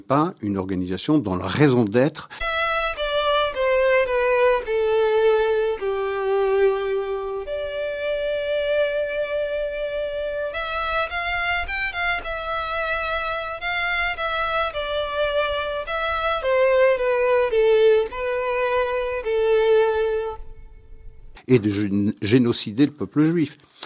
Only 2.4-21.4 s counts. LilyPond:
\new Staff \with { instrumentName = "violin" } { \time 4/4 \tempo 4 = 107 e''4 d''4 c''4 b'4 | a'2 g'2~ | g'4 d''2.~ | d''2~ d''8 e''4 f''8~ |
f''8 g''8 f''8 e''2~ e''8 | f''4 e''4 d''2 | e''4 c''4 b'4 a'4 | b'2 a'2 | }